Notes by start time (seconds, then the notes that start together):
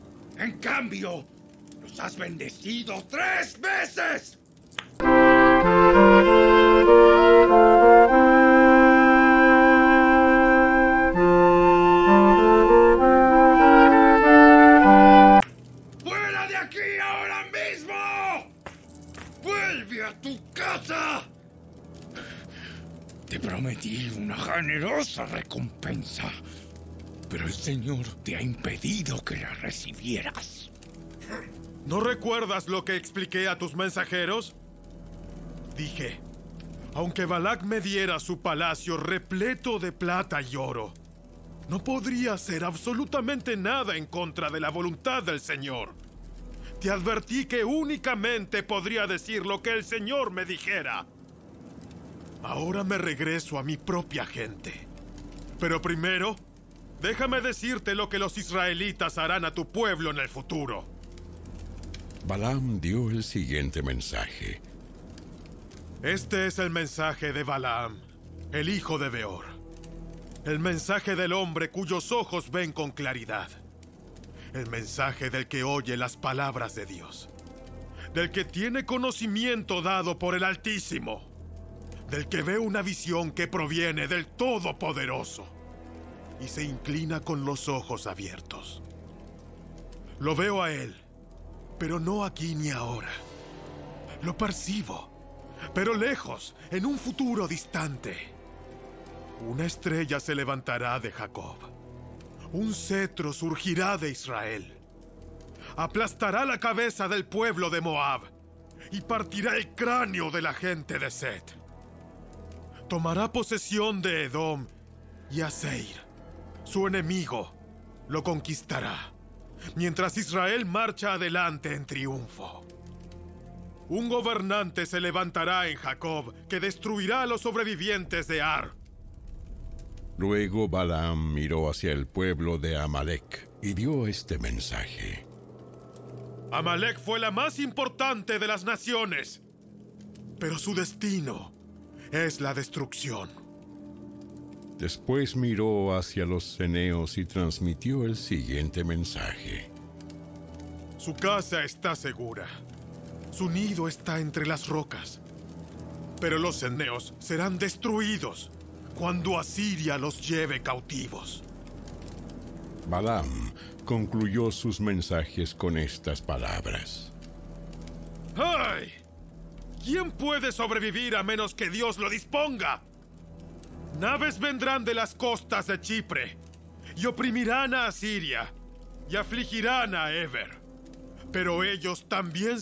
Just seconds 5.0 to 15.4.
5.00 C3 E4 G4 C5
5.61 F3 F4 A4
5.93 G3 A#4
6.23 A3 C5
6.85 A#3 A#4 D5
7.16 E5
7.46 A3 C5 F5
7.79 A#3
8.07 C4 E4 G5
11.13 F3 F4 A5
12.05 G3
12.35 A3
12.67 A#3
12.97 C4 G5
13.27 E4
13.58 C#4 A#4
13.90 A4
14.20 D4 F#5
14.80 G3 B4 G5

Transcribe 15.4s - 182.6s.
¡Fuera de aquí ahora mismo! ¡Vuelve a tu casa! Te prometí una generosa recompensa, pero el Señor te ha impedido que la recibieras. ¿No recuerdas lo que expliqué a tus mensajeros? Dije, aunque Balak me diera su palacio repleto de plata y oro, no podría hacer absolutamente nada en contra de la voluntad del Señor. Te advertí que únicamente podría decir lo que el Señor me dijera. Ahora me regreso a mi propia gente. Pero primero, déjame decirte lo que los israelitas harán a tu pueblo en el futuro. Balaam dio el siguiente mensaje. Este es el mensaje de Balaam, el hijo de Beor. El mensaje del hombre cuyos ojos ven con claridad. El mensaje del que oye las palabras de Dios. Del que tiene conocimiento dado por el Altísimo. Del que ve una visión que proviene del Todopoderoso. Y se inclina con los ojos abiertos. Lo veo a él, pero no aquí ni ahora. Lo percibo, pero lejos, en un futuro distante. Una estrella se levantará de Jacob. Un cetro surgirá de Israel. Aplastará la cabeza del pueblo de Moab y partirá el cráneo de la gente de Set. Tomará posesión de Edom y Aseir, su enemigo, lo conquistará, mientras Israel marcha adelante en triunfo. Un gobernante se levantará en Jacob que destruirá a los sobrevivientes de Ar. Luego Balaam miró hacia el pueblo de Amalek y dio este mensaje. Amalek fue la más importante de las naciones, pero su destino es la destrucción. Después miró hacia los ceneos y transmitió el siguiente mensaje. Su casa está segura. Su nido está entre las rocas. Pero los ceneos serán destruidos cuando Asiria los lleve cautivos. Balaam concluyó sus mensajes con estas palabras. ¡Ay! ¿Quién puede sobrevivir a menos que Dios lo disponga? Naves vendrán de las costas de Chipre y oprimirán a Asiria y afligirán a Eber. Pero ellos también